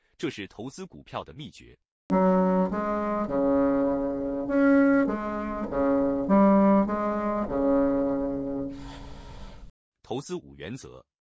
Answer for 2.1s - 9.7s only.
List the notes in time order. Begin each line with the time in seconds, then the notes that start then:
2.10 F#3
2.70 G#3
3.27 C#3
4.47 C#4
5.06 G#3
5.70 C#3
6.28 G3
6.86 G#3
7.48 C#3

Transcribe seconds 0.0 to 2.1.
这是投资股票的秘诀。